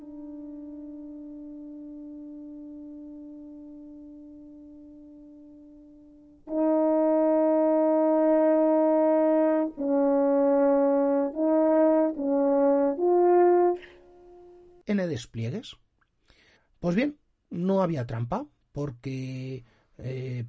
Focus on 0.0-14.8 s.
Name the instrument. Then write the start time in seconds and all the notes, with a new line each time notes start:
horn
0.00 D4
6.47 D#4
9.77 C#4
11.33 D#4
12.16 C#4
12.97 F4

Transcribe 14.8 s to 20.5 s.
n despliegues. Pues bien, no había trampa, porque eh,